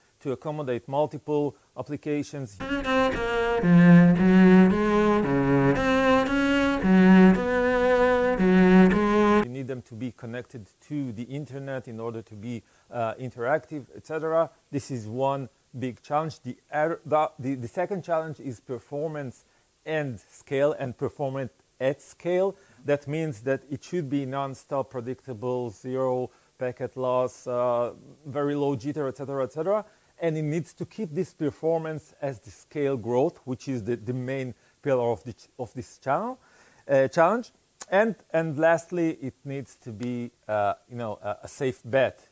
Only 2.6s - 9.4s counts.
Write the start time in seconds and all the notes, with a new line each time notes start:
2.60 C#4
2.84 C4
3.14 A#3
3.62 F3
4.18 F#3
4.71 G#3
5.23 C#3
5.76 C4
6.26 C#4
6.82 F#3
7.35 B3
8.38 F#3
8.92 G#3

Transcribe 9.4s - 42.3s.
You need them to be connected to the internet in order to be uh, interactive, etc. This is one big challenge. The, the, the second challenge is performance and scale and perform it at scale. That means that it should be non-stop, predictable, zero packet loss, uh, very low jitter, etc., etc. And it needs to keep this performance as the scale growth, which is the, the main pillar of, the, of this channel, uh, challenge. And, and lastly, it needs to be uh, you know, a, a safe bet.